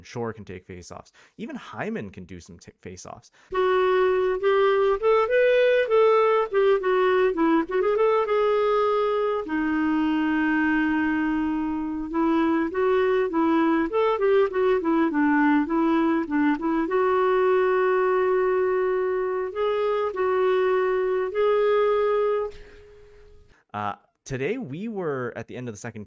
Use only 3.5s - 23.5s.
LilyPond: \new Staff \with { instrumentName = "clarinet" } { \time 4/4 \tempo 4 = 101 fis'4. g'4 a'8 b'4 | a'4 g'8 fis'4 e'8 fis'16 gis'16 a'8 | gis'2 dis'2~ | dis'2~ dis'8 e'4 fis'8~ |
fis'8 e'4 a'8 g'8 fis'8 e'8 d'8~ | d'8 e'4 d'8 e'8 fis'4.~ | fis'2. gis'4 | fis'2 gis'2 | }